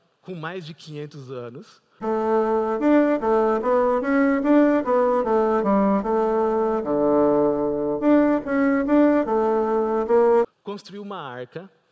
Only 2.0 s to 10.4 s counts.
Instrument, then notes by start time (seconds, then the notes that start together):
bassoon
2.01 A3
2.79 D4
3.20 A3
3.62 B3
4.01 C#4
4.43 D4
4.84 B3
5.24 A3
5.63 G3
6.02 A3
6.83 D3
8.00 D4
8.45 C#4
8.86 D4
9.25 A3
10.07 A#3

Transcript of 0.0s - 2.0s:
com mais de 500 anos